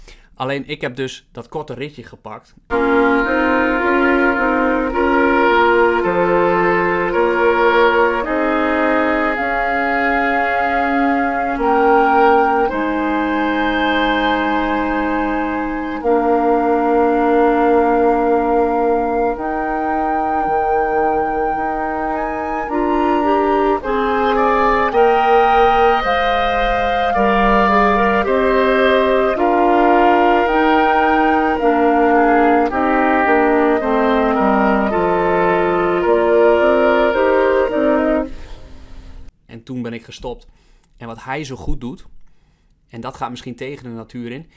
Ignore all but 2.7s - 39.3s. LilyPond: <<
  \new Staff \with { instrumentName = "flute" } { \time 4/4 \tempo 4 = 54 ais'2. c''4 | cis''4 dis''4 f''2 | g''4 gis''2. | f''2. g''4~ |
g''4. gis''8 ais''4 gis''4 | g''4 f''2 dis''4 | f''4 g''4 f''4 dis''4~ | dis''2 d''4 c''8 d''16 dis''16 | }
  \new Staff \with { instrumentName = "oboe" } { \time 4/4 f'2 ais'4 a'4 | ais'4 gis'2. | ais'4 c''2. | ais'1~ |
ais'2. c''8 d''8 | dis''2 d''4 c''4 | ais'2~ ais'8 gis'8 g'4 | c''8 ais'8 a'4 ais'2 | }
  \new Staff \with { instrumentName = "clarinet" } { \time 4/4 cis'8 dis'8 f'8 dis'8 f'2~ | f'4 dis'4 cis'2~ | cis'4 dis'2. | d'2. dis'4~ |
dis'2 f'8 g'8 gis'4 | ais'4 c''4 ais'8 gis'16 ais'16 g'4 | f'4 dis'4 d'4 dis'8 d'8 | c'4 f'2 g'8 dis'8 | }
  \new Staff \with { instrumentName = "bassoon" } { \time 4/4 ais8 c'8 cis'8 c'8 cis'8 ais8 f4 | ais4 c'4 cis'2 | ais4 gis2. | ais2. dis'4 |
dis4 dis'4 d'4 c'4 | ais4 gis4 g4 c'4 | d'4 dis'4 ais4 c'8 ais8 | a8 g8 f4 ais8 c'8 dis'8 c'8 | }
>>